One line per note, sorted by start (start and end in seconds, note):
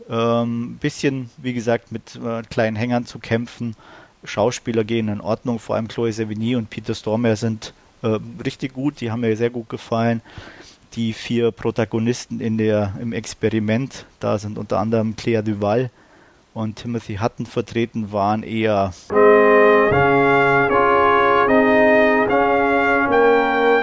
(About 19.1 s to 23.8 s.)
19.10 19.89 G#3
19.10 19.90 C4
19.10 23.05 G#4
19.10 19.91 D#5
19.90 20.69 C#3
19.90 20.70 C#4
19.90 20.69 F5
20.69 21.47 C#4
20.69 21.47 F4
20.69 21.47 C#5
21.47 22.26 C4
21.47 22.26 D#4
21.47 22.26 D#5
22.28 23.07 C#4
22.28 23.82 C#4
22.28 23.08 F5
23.06 23.82 A#3
23.06 23.82 A#4
23.06 23.82 G5